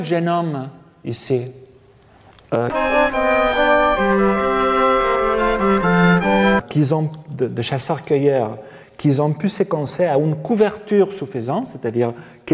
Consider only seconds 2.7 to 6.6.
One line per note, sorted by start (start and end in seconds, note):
2.70 3.12 C4
2.70 2.91 D#4
2.70 2.88 C5
2.70 3.12 G#5
2.88 3.09 D4
2.88 3.09 D5
3.09 3.94 B3
3.09 3.50 C4
3.09 3.54 D#5
3.09 4.15 G5
3.56 3.97 D4
3.56 3.96 D5
3.96 4.39 G3
3.96 5.39 G4
3.96 4.17 C5
4.17 4.34 B4
4.17 5.37 E5
4.34 5.00 C4
4.34 6.19 C5
5.00 5.19 A#3
5.19 5.59 A3
5.37 5.59 F4
5.37 5.58 F5
5.59 5.80 G3
5.59 5.80 G4
5.59 5.80 E5
5.81 6.22 F3
5.81 6.22 A4
5.81 6.20 F5
6.20 6.60 G3
6.20 6.42 D4
6.20 6.60 B4
6.20 6.60 G5
6.42 6.60 E4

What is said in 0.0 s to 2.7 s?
génome ici euh,